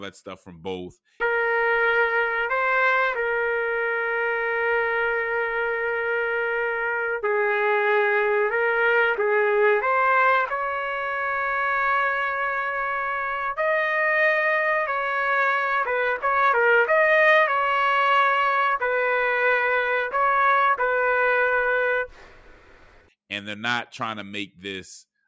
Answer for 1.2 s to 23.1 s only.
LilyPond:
\new Staff \with { instrumentName = "trumpet" } { \time 4/4 \tempo 4 = 92 ais'2 c''4 ais'4~ | ais'1~ | ais'4~ ais'16 gis'2 ais'8.~ | ais'16 gis'4 c''4 cis''4.~ cis''16~ |
cis''2. dis''4~ | dis''4 cis''4. b'8 cis''8 ais'8 | dis''4 cis''2 b'4~ | b'4 cis''4 b'2 | }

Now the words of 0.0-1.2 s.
that stuff from both,